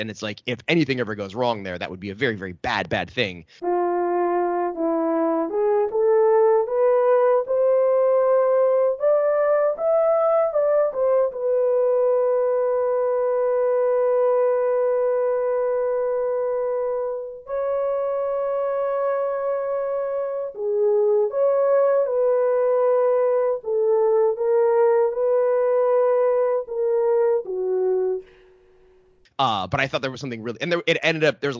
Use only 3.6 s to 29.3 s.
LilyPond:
\new Staff \with { instrumentName = "horn" } { \time 4/4 \tempo 4 = 78 f'4. e'4 gis'8 a'4 | b'4 c''2 d''4 | e''4 d''8 c''8 b'2~ | b'1~ |
b'2 cis''2~ | cis''2 gis'4 cis''4 | b'2 a'4 ais'4 | b'2 ais'4 fis'4 | }